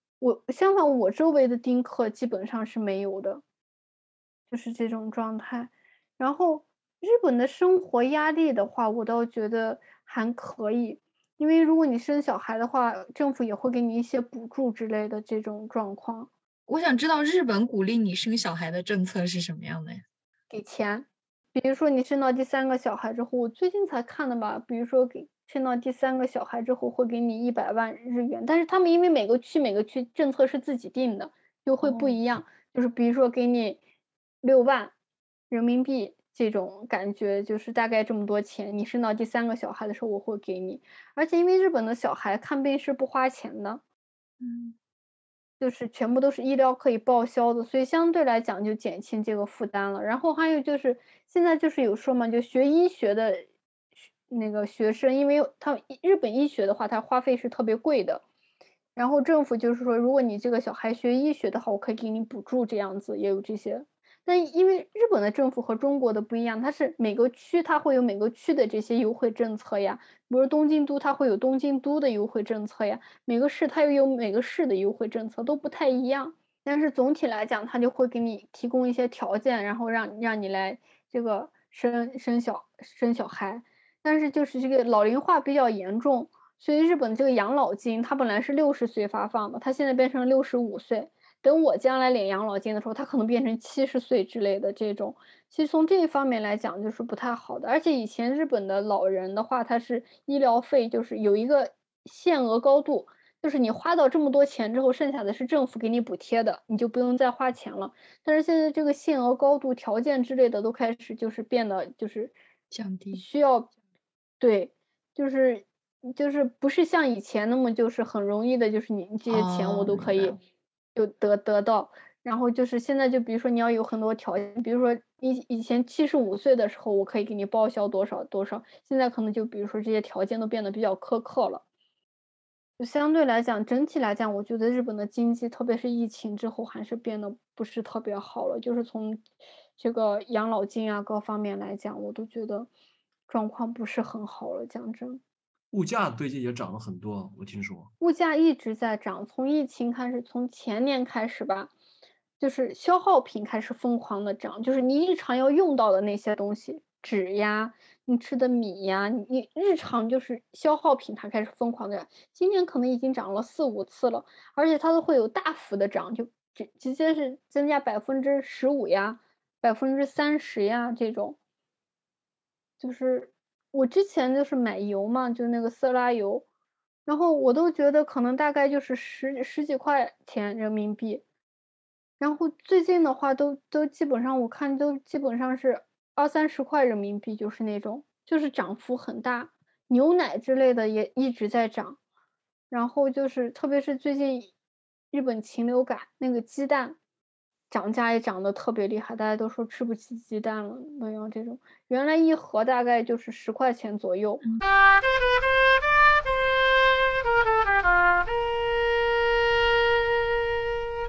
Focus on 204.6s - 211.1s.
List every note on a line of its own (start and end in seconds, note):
204.61 205.01 G4
205.02 205.20 C5
205.20 205.40 B4
205.41 205.81 C5
205.81 206.21 D5
206.25 207.24 C5
207.24 207.44 A#4
207.44 207.65 A4
207.65 207.82 G4
207.82 208.23 F4
208.26 211.09 A#4